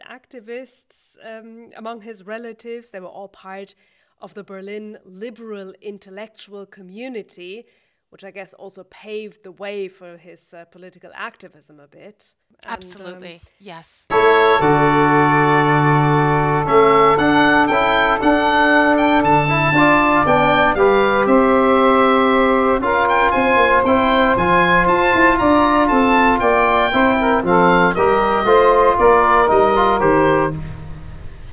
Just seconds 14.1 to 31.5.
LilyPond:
<<
  \new Staff \with { instrumentName = "oboe" } { \time 4/4 \tempo 4 = 117 cis''4 d''2.~ | d''4 e''4 fis''4 g''4 | fis''4. g''8 a''2 | g''4 f''4 e''2~ |
e''4 f''8 g''8 gis''4 g''4 | gis''4 a''4 ais''4 a''4 | g''2 f''4 dis''4~ | dis''4 d''4 dis''4 c''4 | }
  \new Staff \with { instrumentName = "saxophone" } { \time 4/4 a'1~ | a'1~ | a'2. d''4~ | d''4 b'4 c''2~ |
c''4 ais'4 c''2~ | c''2 d''4 a'4 | d''4 c''8 ais'8 a'4 ais'4 | c''4 ais'2. | }
  \new Staff \with { instrumentName = "trombone" } { \time 4/4 e'4 fis'2.~ | fis'4 cis'4 d'4 e'4 | d'2~ d'8 e'8 f'4 | d'4 g'2.~ |
g'4 f'2 e'4 | f'1~ | f'4 e'4 c'4 g'4 | f'2 dis'8 f'8 g'4 | }
  \new Staff \with { instrumentName = "tuba" } { \time 4/4 a4 d2.~ | d4 a4 d'4 cis'4 | d'2 d4 d'4 | b4 g4 c'2~ |
c'4 cis'4 c'8 ais8 c'4 | f4 f'8 e'8 d'4 c'4 | ais4 c'4 f4 g4 | a4 ais4 g4 dis4 | }
>>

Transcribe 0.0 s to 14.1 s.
activists um, among his relatives. They were all part of the Berlin liberal intellectual community which I guess also paved the way for his uh, political activism a bit. And, Absolutely, um, yes.